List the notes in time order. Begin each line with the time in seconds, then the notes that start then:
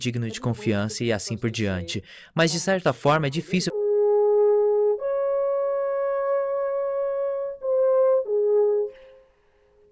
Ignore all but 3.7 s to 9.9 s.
3.70 G#4
4.98 C#5
7.61 C5
8.25 G#4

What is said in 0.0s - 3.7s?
digno de confiança e assim por diante. Mas, de certa forma, forma, é difícil